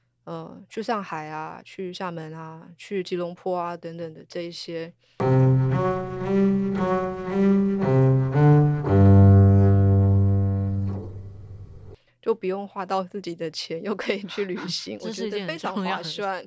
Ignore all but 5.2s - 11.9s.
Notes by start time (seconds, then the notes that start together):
5.20 C3
5.72 F#3
6.24 G3
6.78 F#3
7.30 G3
7.83 C3
8.33 D3
8.86 G2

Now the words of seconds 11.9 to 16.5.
就不用花到自己的钱，又可以去旅 行，我觉得非常划算。